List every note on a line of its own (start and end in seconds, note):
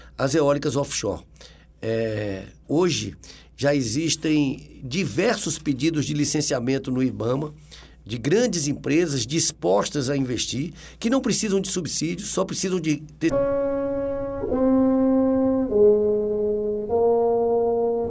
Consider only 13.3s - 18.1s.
13.30 14.46 C#4
14.50 15.69 C4
15.69 16.89 G#3
16.89 18.09 A#3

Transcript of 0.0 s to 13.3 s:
as eólicas offshore. É, hoje já existem diversos pedidos de licenciamento no IBAMA de grandes empresas dispostas a investir, que não precisam de subsídios, só precisam de ter